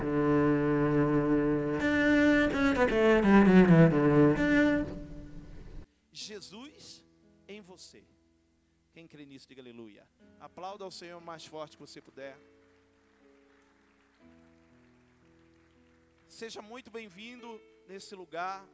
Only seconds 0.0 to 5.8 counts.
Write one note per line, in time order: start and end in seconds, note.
0.00 1.80 D3
1.80 2.49 D4
2.53 2.76 C#4
2.76 2.87 B3
2.90 3.23 A3
3.23 3.46 G3
3.46 3.69 F#3
3.69 3.90 E3
3.90 4.36 D3
4.36 4.82 D4